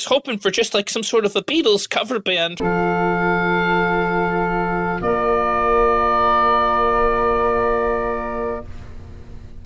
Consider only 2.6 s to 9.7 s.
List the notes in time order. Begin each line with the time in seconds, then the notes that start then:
2.60 F3 F4 A4 F5
5.01 A#3 A#4 D5